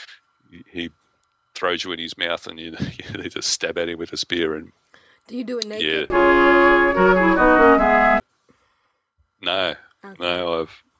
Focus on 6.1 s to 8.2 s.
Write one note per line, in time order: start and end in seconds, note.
6.10 6.96 C#3
6.10 6.93 F4
6.10 6.95 G#4
6.10 7.36 C#5
6.93 7.37 F#3
6.93 7.14 F#4
6.93 7.15 A#4
7.15 7.37 E4
7.15 7.35 G#4
7.35 7.57 B3
7.35 7.58 D#4
7.35 7.77 F#4
7.35 7.78 D#5
7.57 7.77 A#3
7.57 7.78 C#4
7.77 8.19 G#3
7.77 8.20 B3
7.77 8.20 G#4
7.77 8.20 E5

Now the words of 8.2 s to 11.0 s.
yeah. No, Okay. no, I've,